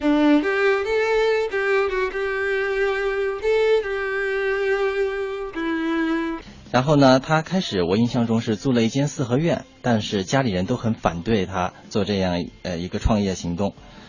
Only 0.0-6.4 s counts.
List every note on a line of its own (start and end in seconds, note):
0.00 0.42 D4
0.42 0.84 G4
0.84 1.48 A4
1.51 1.89 G4
1.89 2.10 F#4
2.12 3.39 G4
3.42 3.83 A4
3.83 5.53 G4
5.54 6.39 E4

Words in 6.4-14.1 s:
然后呢，他开始我印象中是租了一间四合院，但是家里人都很反对他做这样呃一个创业行动。